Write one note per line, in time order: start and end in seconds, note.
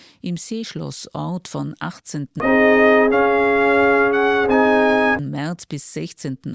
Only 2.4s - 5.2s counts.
2.40 3.10 C4
2.40 3.10 D#4
2.40 5.19 G#4
2.40 3.09 D#5
3.10 4.47 C#4
3.10 4.12 F5
4.12 4.46 F#5
4.47 5.16 C4
4.47 5.18 D#4
4.47 5.18 G#5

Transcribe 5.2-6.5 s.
März bis 16.